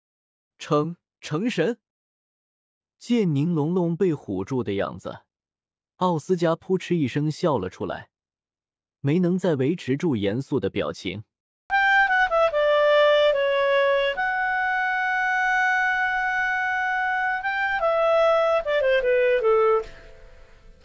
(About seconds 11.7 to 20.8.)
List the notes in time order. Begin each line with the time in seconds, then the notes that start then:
11.70 G5
12.08 F#5
12.29 E5
12.51 D5
13.33 C#5
14.15 F#5
17.42 G5
17.80 E5
18.64 D5
18.81 C5
19.02 B4
19.41 A4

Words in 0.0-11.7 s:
成成神？见宁龙龙被唬住的样子，奥斯加扑哧一声笑了出来，没能再维持住严肃的表情。